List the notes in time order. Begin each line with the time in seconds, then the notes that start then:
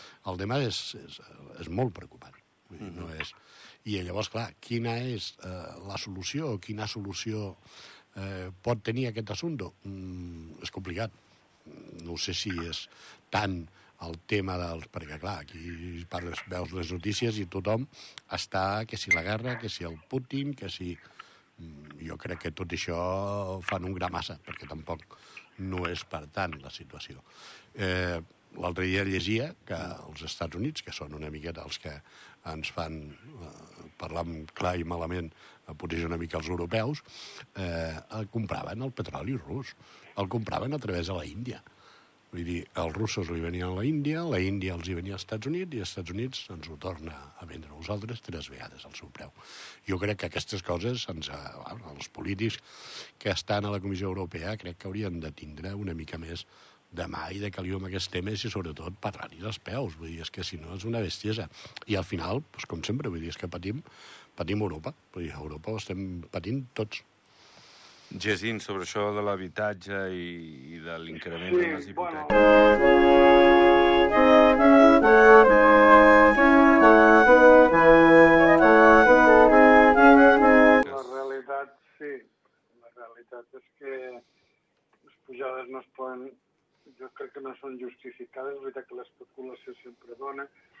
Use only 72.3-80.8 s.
72.30 G#3 D#4 G#4 C5
72.77 C#3 F4 C#5
74.10 C4 D#4 D#5
74.57 C#4 E5
74.79 E4
75.01 A3 A4 C#5 F#5
75.43 G#3 D#4 C5 G#5
76.35 C#4 E4 C#5
76.80 A3 F#5
77.24 B3 D#4 B4
77.70 E3 E4 G#5
78.38 C#5
78.46 D#5
78.58 A3 C#5 F#5
79.04 B3 D#4 B4
79.26 A4
79.48 C4 G#4 G#5
79.94 C#4 F5
80.15 F#5
80.36 C4 D#4 G#5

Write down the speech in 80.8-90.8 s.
Sí, bueno, la realitat, sí. La realitat és que les pujades no es poden... Jo crec que no són justificades, és veritat que l'especulació sempre dona,